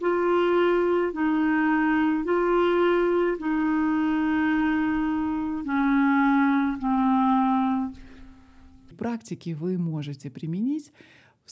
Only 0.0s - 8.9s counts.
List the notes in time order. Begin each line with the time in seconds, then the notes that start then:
0.00 F4
1.12 D#4
2.24 F4
3.38 D#4
5.64 C#4
6.78 C4